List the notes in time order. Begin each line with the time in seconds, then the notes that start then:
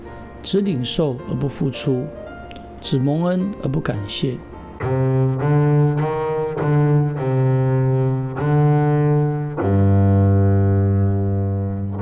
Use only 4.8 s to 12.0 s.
4.81 C3
5.41 D3
5.99 D#3
6.60 D3
7.17 C3
8.38 D3
9.59 G2